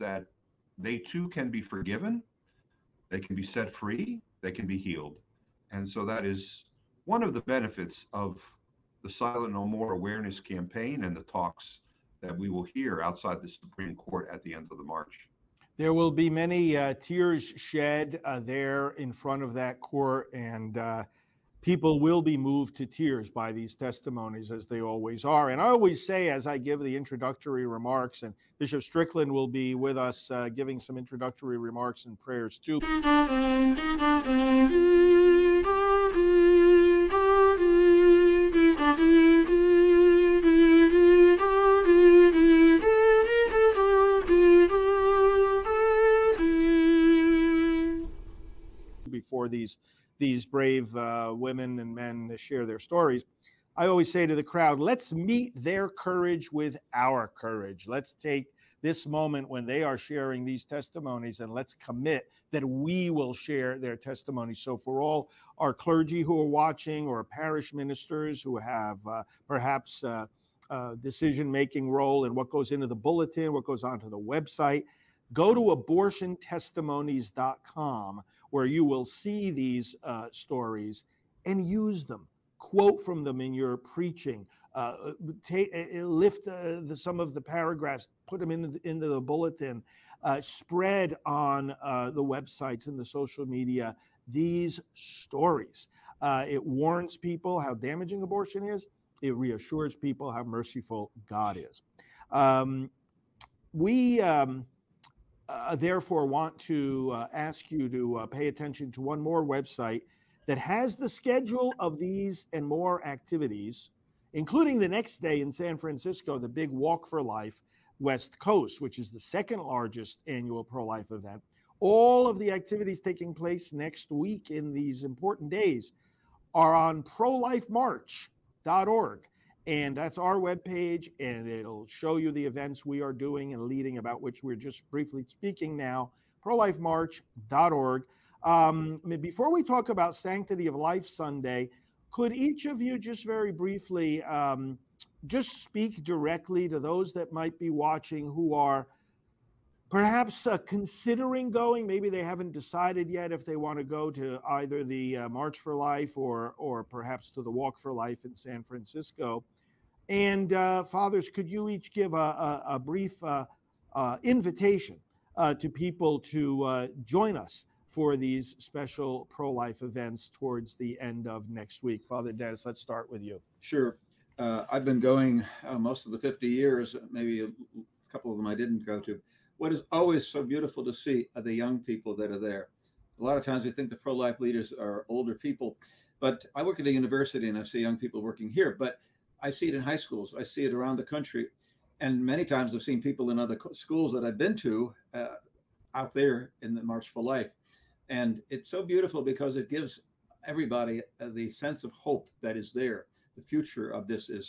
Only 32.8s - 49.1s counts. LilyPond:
\new Staff \with { instrumentName = "viola" } { \time 4/4 \tempo 4 = 126 dis'8 d'8 c'4 dis'8 d'8 c'4 | f'2 g'4 f'4~ | f'4 g'4 f'2 | e'8 d'8 e'4 f'2 |
e'4 f'4 g'4 f'4 | e'4 a'4 ais'8 a'8 g'4 | f'4 g'2 a'4~ | a'8 e'2.~ e'8 | }